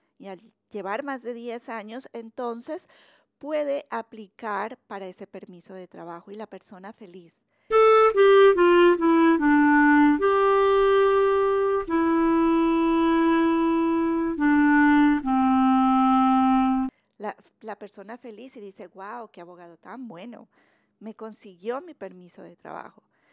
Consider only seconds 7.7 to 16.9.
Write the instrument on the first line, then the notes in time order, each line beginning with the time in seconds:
clarinet
7.70 A4
8.14 G4
8.54 F4
8.97 E4
9.38 D4
10.18 G4
11.87 E4
14.37 D4
15.23 C4